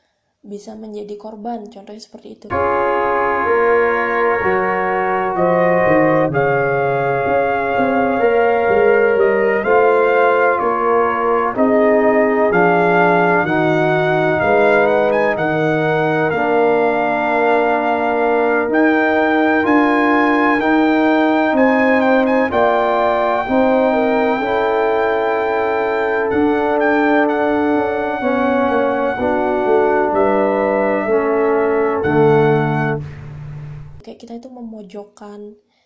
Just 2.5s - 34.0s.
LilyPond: <<
  \new Staff \with { instrumentName = "trumpet" } { \time 4/4 \tempo 4 = 63 cis''2. dis''4 | f''2. dis''8 f''8~ | f''8 cis''4 dis''4 f''4 fis''8~ | fis''8 f''8 fis''16 gis''16 fis''4 f''4.~ |
f''4 g''4 gis''4 g''4 | gis''8 g''16 gis''16 g''2.~ | g''4 fis''8 g''8 fis''2~ | fis''4 e''2 fis''4 | }
  \new Staff \with { instrumentName = "horn" } { \time 4/4 gis'4 ais'2 c''4 | cis''2.~ cis''8 c''8~ | c''8 ais'4 gis'2 fis'8~ | fis'8 b'4 ais'2~ ais'8~ |
ais'1 | c''4 d''4 c''8 ais'8 a'4~ | a'2. cis''4 | fis'4 b'4 a'2 | }
  \new Staff \with { instrumentName = "trombone" } { \time 4/4 f'2 fis'2 | gis'2 ais'4. f'8~ | f'4. dis'4 d'4 dis'8~ | dis'2~ dis'8 d'4.~ |
d'4 dis'4 f'4 dis'4~ | dis'4 f'4 dis'4 e'4~ | e'4 d'2 cis'4 | d'2 cis'4 a4 | }
  \new Staff \with { instrumentName = "tuba" } { \time 4/4 cis'4 ais4 fis4 f8 dis8 | cis4 cis'8 c'8 ais8 gis8 g8 a8~ | a8 ais4 c'4 f4 dis8~ | dis8 gis4 dis4 ais4.~ |
ais4 dis'4 d'4 dis'4 | c'4 ais4 c'4 cis'4~ | cis'4 d'4. cis'8 b8 ais8 | b8 a8 g4 a4 d4 | }
>>